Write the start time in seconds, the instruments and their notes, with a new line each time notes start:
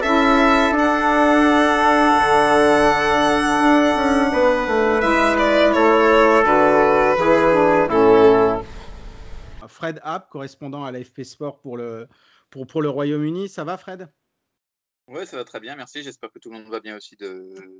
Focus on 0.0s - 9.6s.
0.00 bassoon C#4, saxophone E4, trumpet A4, violin E5
0.70 bassoon D4, saxophone D4
0.78 violin F#5
2.16 bassoon D3
3.58 bassoon D4
3.95 bassoon C#4
4.32 bassoon B3, trumpet B4
4.66 bassoon A3
4.99 bassoon G#3, saxophone E4, violin E5
5.38 violin D5
5.72 bassoon A3, trumpet A4, violin C#5
6.43 bassoon D3, saxophone F#4, violin B4
7.16 bassoon E3, saxophone E4, trumpet G#4
7.52 saxophone D4
7.87 bassoon A2, saxophone C#4, trumpet E4, violin A4